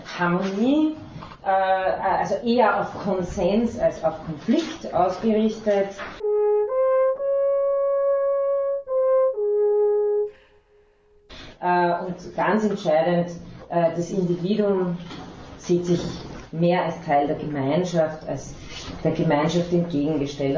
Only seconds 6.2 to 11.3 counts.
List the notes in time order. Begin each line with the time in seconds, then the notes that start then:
6.20 G#4
6.68 C5
7.16 C#5
8.87 C5
9.33 G#4